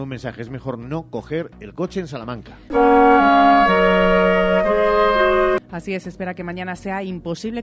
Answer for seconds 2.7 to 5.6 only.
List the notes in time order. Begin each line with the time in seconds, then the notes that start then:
2.70 A#3 C#4 C#5 F#5
3.19 G#3 F5
3.66 F#3 A#4 D#5
4.63 G#3 G#4 C5
5.14 F#4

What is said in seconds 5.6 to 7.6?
Así es, espera que mañana sea imposible